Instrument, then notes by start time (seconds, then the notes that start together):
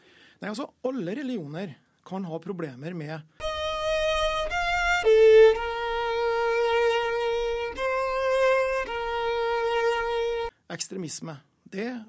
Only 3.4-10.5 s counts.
violin
3.40 D#5
4.50 F5
5.04 A4
5.55 A#4
7.76 C5
8.86 A#4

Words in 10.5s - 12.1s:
ekstremisme. Det